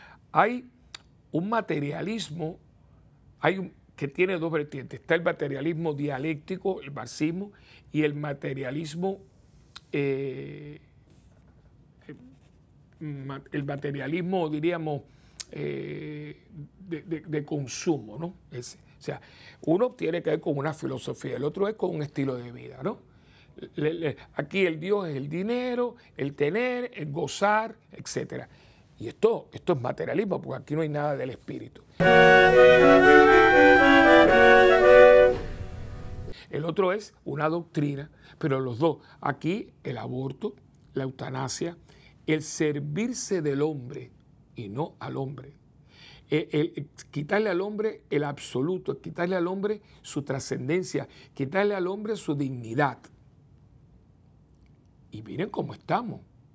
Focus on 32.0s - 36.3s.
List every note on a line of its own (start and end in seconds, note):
32.00 32.54 A#3
32.00 33.76 F#4
32.00 32.49 C#5
32.00 32.52 F#5
32.49 32.78 B3
32.49 33.00 B4
32.49 32.79 D#5
32.78 33.03 C#4
32.78 33.00 E5
33.00 33.29 D4
33.00 33.52 A4
33.00 33.24 F#5
33.24 33.54 E4
33.24 34.25 G5
33.52 33.79 D4
33.52 33.77 B4
33.76 34.04 C#4
33.76 34.27 E4
33.76 34.04 C#5
34.04 34.29 B3
34.04 34.27 D5
34.27 34.82 A#3
34.27 35.30 F#4
34.27 34.77 C#5
34.27 34.66 F#5
34.68 34.79 E5
34.79 35.32 B3
34.79 35.31 B4
34.79 35.29 D5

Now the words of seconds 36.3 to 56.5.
El otro es una doctrina, pero los dos, aquí el aborto, la eutanasia, el servirse del hombre y no al hombre. El, quitarle al hombre el absoluto, quitarle al hombre su trascendencia, quitarle al hombre su dignidad. Y miren cómo estamos.